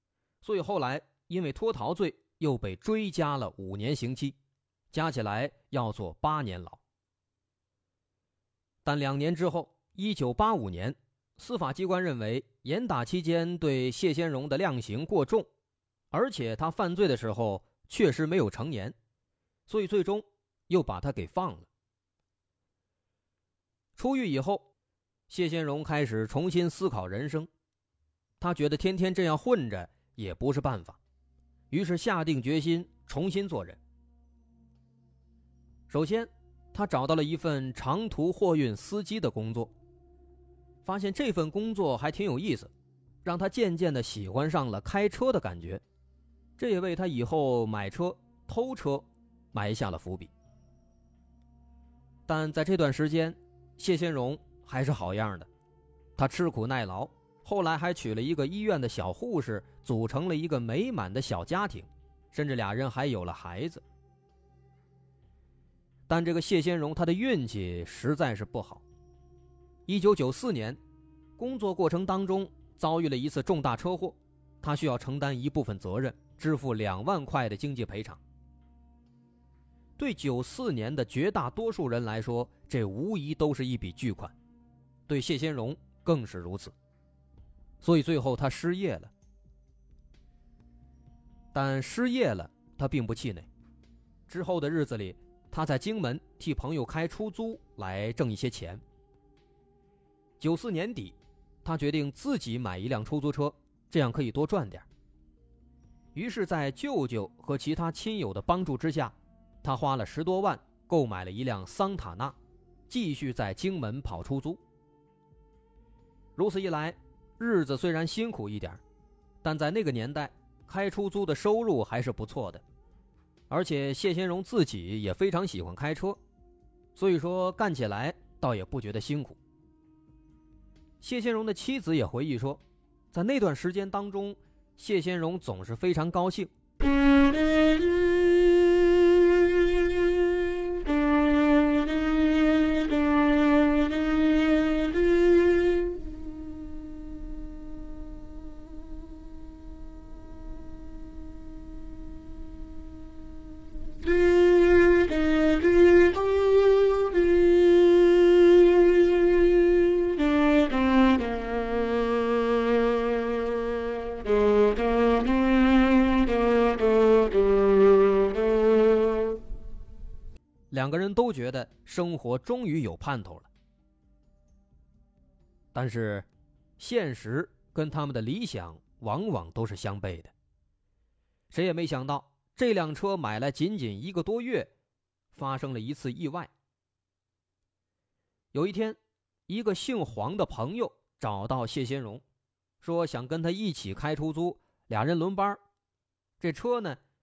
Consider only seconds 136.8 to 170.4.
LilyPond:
\new Staff \with { instrumentName = "viola" } { \time 4/4 \tempo 4 = 59 cis'8 dis'8 f'2. | d'4 dis'4 d'4 dis'4 | f'4 dis'2.~ | dis'1~ |
dis'4 f'4 dis'8 f'8 g'4 | f'2. d'8 c'8 | ais2. gis8 ais8 | c'4 ais8 a8 g4 a4 | }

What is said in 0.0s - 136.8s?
所以后来因为脱逃罪。又被追加了五年刑期，加起来要做八年牢。但两年之后，一九八五年，司法机关认为严打期间对谢先荣的量刑过重，而且他犯罪的时候确实没有成年，所以最终又把他给放了。出狱以后，谢先荣开始重新思考人生，他觉得天天这样混着也不是办法。于是下定决心重新做人。首先，他找到了一份长途货运司机的工作，发现这份工作还挺有意思，让他渐渐的喜欢上了开车的感觉，这也为他以后买车、偷车埋下了伏笔。但在这段时间，谢先荣还是好样的，他吃苦耐劳。后来还娶了一个医院的小护士，组成了一个美满的小家庭，甚至俩人还有了孩子。但这个谢先荣他的运气实在是不好。一九九四年，工作过程当中遭遇了一次重大车祸，他需要承担一部分责任，支付两万块的经济赔偿。对九四年的绝大多数人来说，这无疑都是一笔巨款，对谢先荣更是如此。所以最后他失业了，但失业了他并不气馁。之后的日子里，他在荆门替朋友开出租来挣一些钱。九四年底，他决定自己买一辆出租车，这样可以多赚点。于是，在舅舅和其他亲友的帮助之下，他花了十多万购买了一辆桑塔纳，继续在荆门跑出租。如此一来。日子虽然辛苦一点，但在那个年代，开出租的收入还是不错的。而且谢先荣自己也非常喜欢开车，所以说干起来倒也不觉得辛苦。谢先荣的妻子也回忆说，在那段时间当中，谢先荣总是非常高兴，